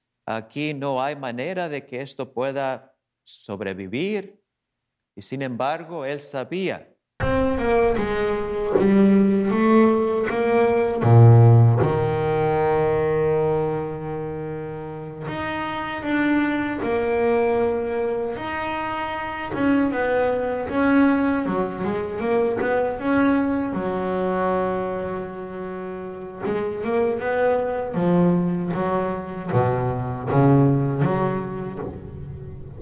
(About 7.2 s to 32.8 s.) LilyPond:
\new Staff \with { instrumentName = "double bass" } { \time 4/4 \tempo 4 = 78 c'8 ais8 gis4 g4 a4 | ais4 ais,4 dis2~ | dis2~ dis8 dis'4 d'8~ | d'8 ais2 dis'4. |
cis'8 b4 cis'4 fis8 gis8 ais8 | b8 cis'4 fis2~ fis8~ | fis4 gis8 ais8 b4 f4 | fis4 b,4 cis4 fis4 | }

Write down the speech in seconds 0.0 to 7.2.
aquí no hay manera de que esto pueda sobrevivir. Y sin embargo, él sabía